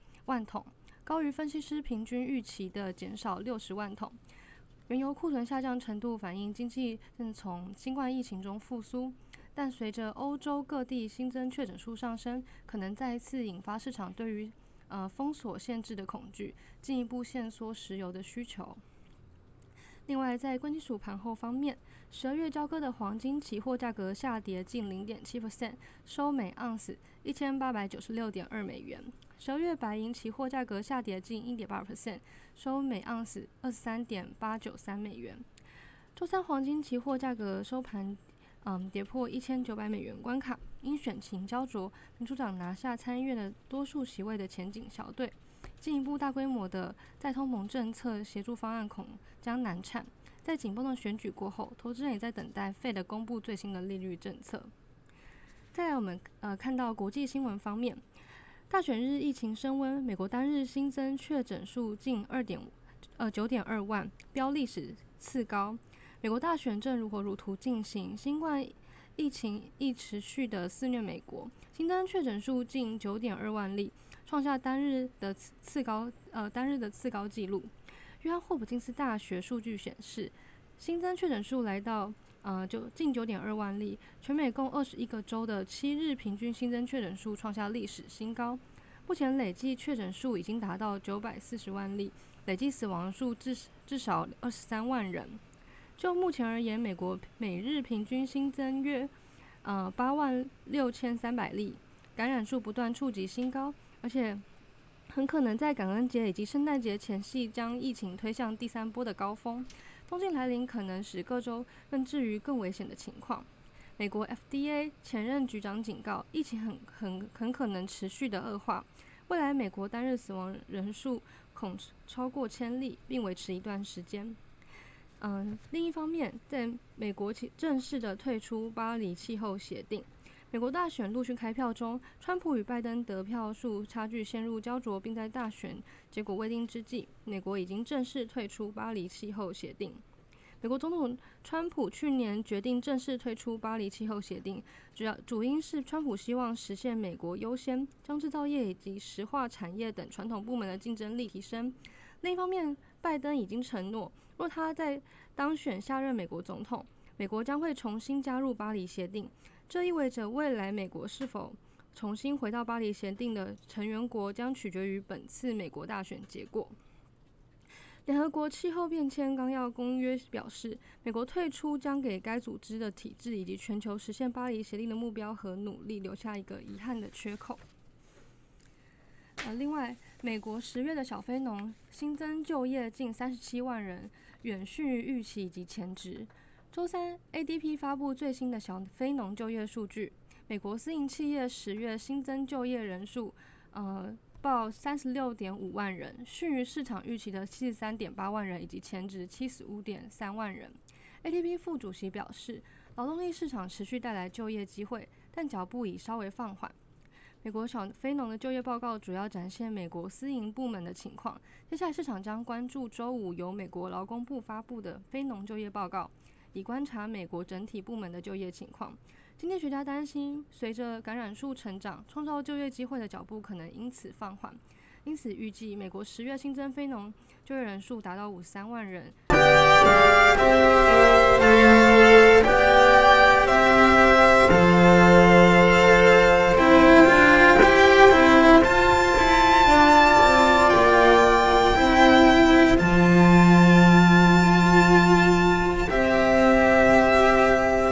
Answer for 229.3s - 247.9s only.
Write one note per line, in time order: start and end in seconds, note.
229.30 229.82 B3
229.30 231.40 G4
229.30 230.33 D5
229.30 229.84 G5
229.84 230.36 G#3
229.84 230.36 F5
230.37 230.87 C4
230.37 232.43 C5
230.37 231.40 E5
230.87 231.39 A#3
231.39 232.42 A3
231.39 232.42 A4
231.39 232.43 F5
232.42 233.46 B3
232.42 234.49 G4
232.42 233.47 D5
232.42 233.47 G5
233.46 234.49 C4
233.46 239.67 C5
233.46 234.49 E5
234.49 236.54 F3
234.49 236.58 A4
234.49 236.56 F5
236.54 237.06 C4
236.54 237.05 E4
236.54 238.64 G5
237.05 237.58 D4
237.05 237.57 F4
237.58 238.10 E4
237.58 238.10 G4
238.10 238.63 C4
238.10 238.62 E4
238.63 239.14 F4
238.63 241.74 F4
238.63 240.69 A5
239.16 239.65 E4
239.65 240.17 D4
239.65 241.75 D5
240.22 240.73 C4
240.69 241.76 A#3
240.69 242.76 G5
241.75 242.79 C4
241.75 242.77 E4
241.75 247.92 C5
242.77 245.89 F3
242.77 245.87 F4
242.77 245.89 A5
245.88 247.92 C4
245.88 247.92 G4
245.88 247.92 E5